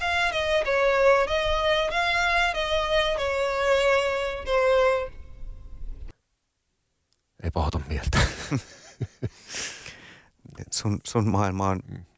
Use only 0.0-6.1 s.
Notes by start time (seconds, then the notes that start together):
0.00 F5
0.32 D#5
0.65 C#5
1.27 D#5
1.90 F5
2.54 D#5
3.17 C#5
4.45 C5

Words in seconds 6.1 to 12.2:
ei pahota mieltä. sun, sun maailma on, mm.